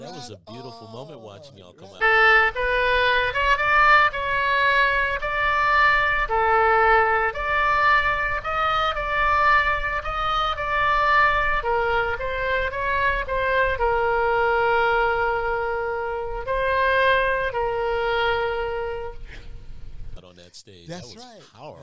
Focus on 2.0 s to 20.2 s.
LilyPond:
\new Staff \with { instrumentName = "oboe" } { \time 4/4 \tempo 4 = 112 a'4 b'4. cis''8 d''4 | cis''2 d''2 | a'2 d''2 | dis''4 d''2 dis''4 |
d''2 ais'4 c''4 | cis''4 c''4 ais'2~ | ais'2. c''4~ | c''4 ais'2. | }